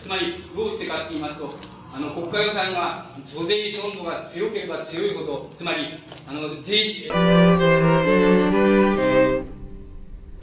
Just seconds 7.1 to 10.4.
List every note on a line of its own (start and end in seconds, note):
7.10 7.60 F3
7.10 8.04 G4
7.10 7.56 B4
7.10 7.58 D5
7.58 8.05 E3
7.58 8.51 C5
7.58 7.81 C5
7.81 8.04 A#4
8.04 8.51 F#3
8.04 8.95 D4
8.04 8.50 A4
8.50 8.95 G3
8.50 9.42 G4
8.50 8.96 B4
8.95 9.41 C3
8.95 9.41 D#4
8.95 9.42 C5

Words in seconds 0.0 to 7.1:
つまり、どうしてかって言います。と、あの、国家予算が租税依存度が強ければ強いほど、つまり、あの、税